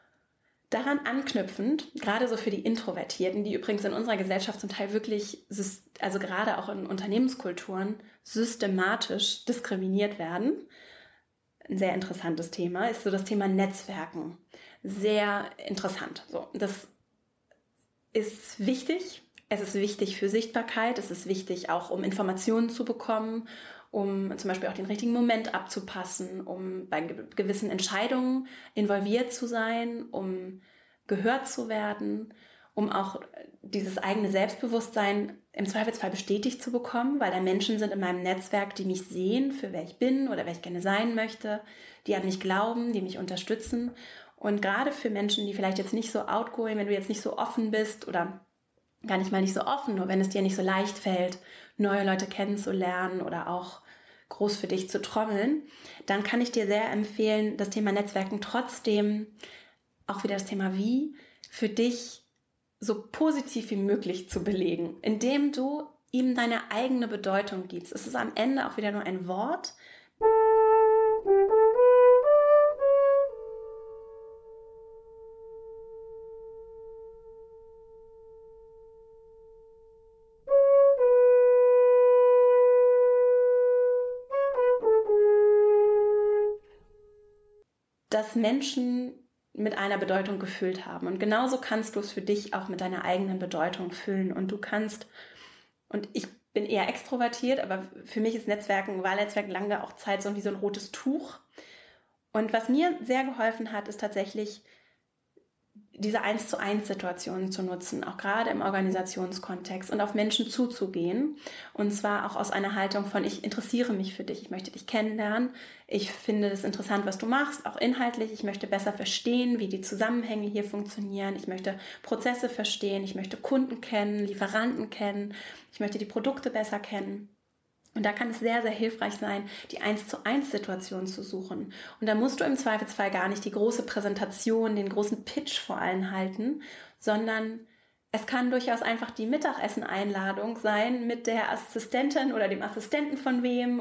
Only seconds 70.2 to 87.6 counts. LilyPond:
\new Staff \with { instrumentName = "horn" } { \time 4/4 \tempo 4 = 117 a'2 g'8 a'8 b'4 | d''4 cis''4 a'2~ | a'1~ | a'1~ |
a'1 | cis''4 b'2.~ | b'2.~ b'8 cis''8 | b'8 a'8 gis'2. | }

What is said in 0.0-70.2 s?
Daran anknüpfend, gerade so für die Introvertierten, die übrigens in unserer Gesellschaft zum Teil wirklich, also gerade auch in Unternehmenskulturen, systematisch diskriminiert werden, ein sehr interessantes Thema, ist so das Thema Netzwerken. Sehr interessant. So, das ist wichtig. Es ist wichtig für Sichtbarkeit. Es ist wichtig auch, um Informationen zu bekommen, um zum Beispiel auch den richtigen Moment abzupassen, um bei gewissen Entscheidungen involviert zu sein, um gehört zu werden, um auch dieses eigene Selbstbewusstsein im Zweifelsfall bestätigt zu bekommen, weil da Menschen sind in meinem Netzwerk, die mich sehen, für wer ich bin oder wer ich gerne sein möchte, die an mich glauben, die mich unterstützen. Und gerade für Menschen, die vielleicht jetzt nicht so outgoing, wenn du jetzt nicht so offen bist oder gar nicht mal nicht so offen, nur wenn es dir nicht so leicht fällt, neue Leute kennenzulernen oder auch groß für dich zu trommeln, dann kann ich dir sehr empfehlen, das Thema Netzwerken trotzdem, auch wieder das Thema wie, für dich so positiv wie möglich zu belegen, indem du ihm deine eigene Bedeutung gibst. Es ist am Ende auch wieder nur ein Wort,